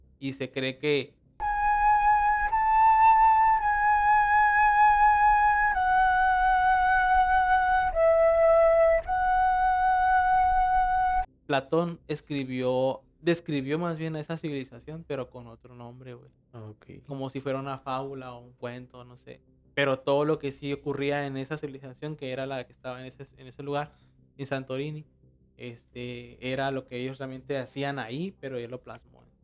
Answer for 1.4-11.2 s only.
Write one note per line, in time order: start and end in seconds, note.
1.40 2.49 G#5
2.50 3.59 A5
3.59 5.73 G#5
5.73 7.91 F#5
7.92 9.01 E5
9.05 11.23 F#5